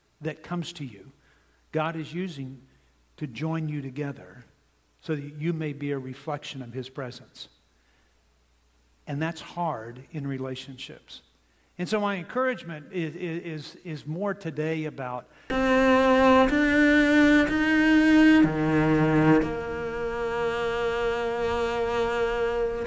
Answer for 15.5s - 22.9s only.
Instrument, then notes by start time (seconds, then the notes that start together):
cello
15.50 C4
16.49 D4
17.48 D#4
18.43 D#3
19.41 A#3